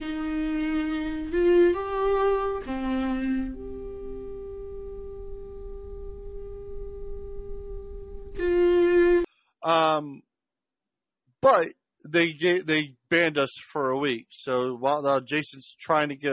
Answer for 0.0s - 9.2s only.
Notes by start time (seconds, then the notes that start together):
0.00 D#4
1.32 F4
1.74 G4
2.66 C4
3.54 G4
8.39 F4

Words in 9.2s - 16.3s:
Um, but they they banned us for a week. So while uh, Jason's trying to get